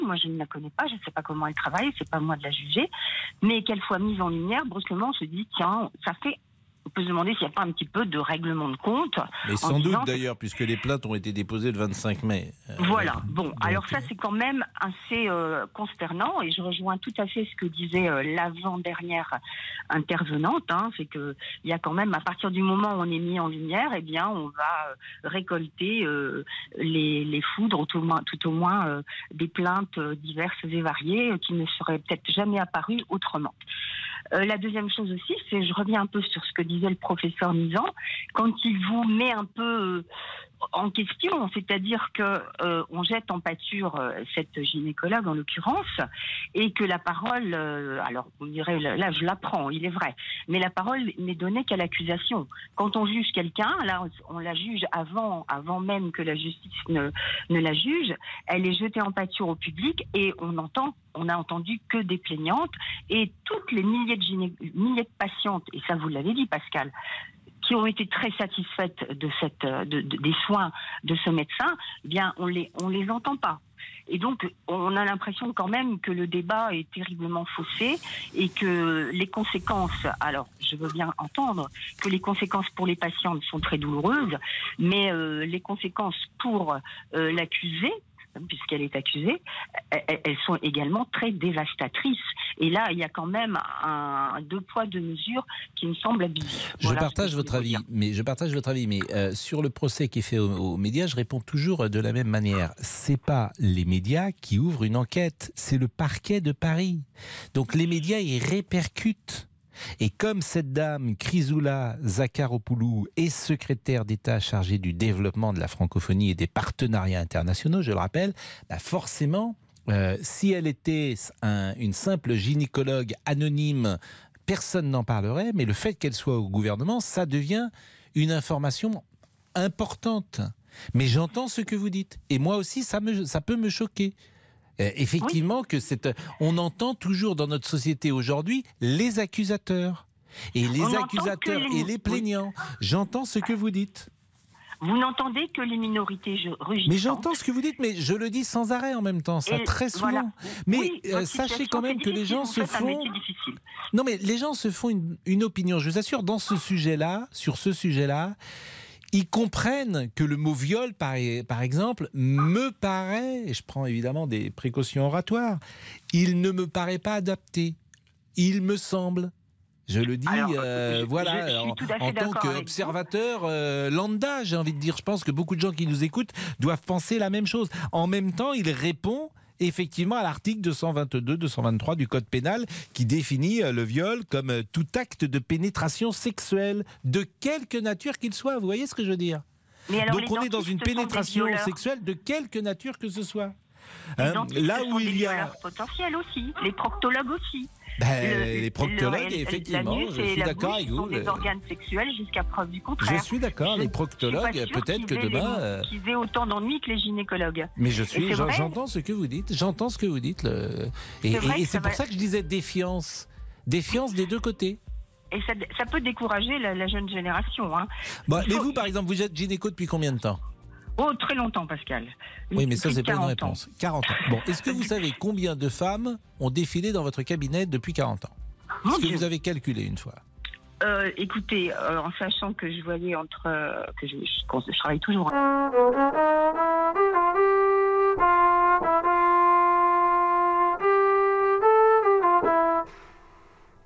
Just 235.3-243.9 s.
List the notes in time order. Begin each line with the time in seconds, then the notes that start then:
235.30 C#4
235.72 B3
235.92 C#4
236.14 D#4
236.54 E4
236.95 G4
237.13 F4
237.34 G4
238.19 F4
238.83 E4
239.03 F4
240.79 G4
241.61 A4
242.02 G4
242.22 F4
242.44 E4